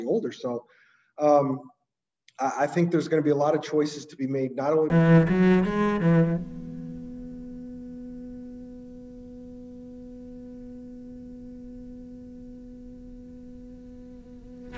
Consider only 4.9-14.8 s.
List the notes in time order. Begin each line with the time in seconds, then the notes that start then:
4.90 E3
5.29 F#3
5.64 G#3
6.00 E3
6.37 B3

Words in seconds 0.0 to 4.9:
older. So um, I think there's going to be a lot of choices to be made, not only